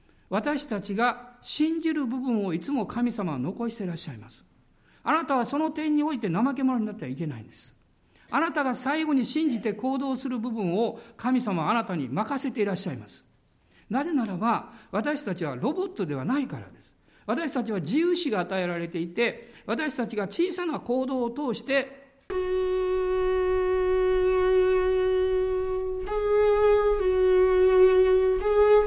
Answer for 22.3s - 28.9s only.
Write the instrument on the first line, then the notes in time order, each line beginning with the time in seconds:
viola
22.30 F#4
26.07 G#4
26.99 F#4
28.40 G#4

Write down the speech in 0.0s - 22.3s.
私たちが信じる部分をいつも神様は残していらっしゃいます。あなたはその点において怠け者になってはいけないんです。あなたが最後に信じて行動する部分を神様はあなたに任せていらっしゃいます。なぜならば、私たちはロボットではないからです。私たちは自由視が与えられていて、私たちが小さな行動を通して